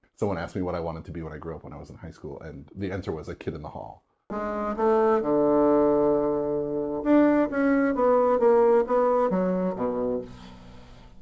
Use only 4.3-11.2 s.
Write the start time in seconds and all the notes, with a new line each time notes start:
4.30 G#3
4.76 A3
5.21 D3
7.03 D4
7.50 C#4
7.95 B3
8.39 A#3
8.86 B3
9.30 F#3
9.75 B2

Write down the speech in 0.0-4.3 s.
someone asked me what I wanted to be when I grew up when I was in high school, and the answer was a kid in the hall.